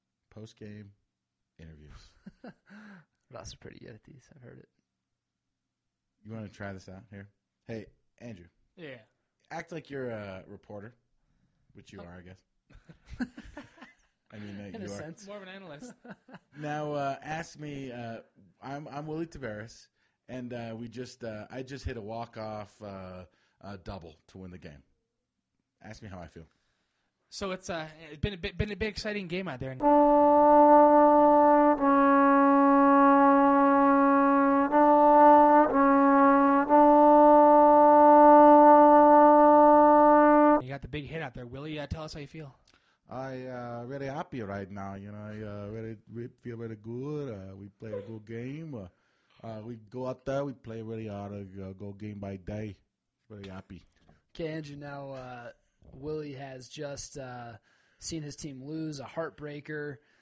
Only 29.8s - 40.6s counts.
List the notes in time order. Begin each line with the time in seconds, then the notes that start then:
29.80 D4
31.77 C#4
34.70 D4
35.69 C#4
36.67 D4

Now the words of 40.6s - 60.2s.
you got the big hit out there. Willie, uh, tell us how you feel. I uh, very happy right now. You know, I uh, very, we feel really good. Uh, we played a good game. Uh, uh, we go out there, we play really hard. Uh, go game by day. Very happy. Okay, Andrew. Now uh, Willie has just uh, seen his team lose a heartbreaker.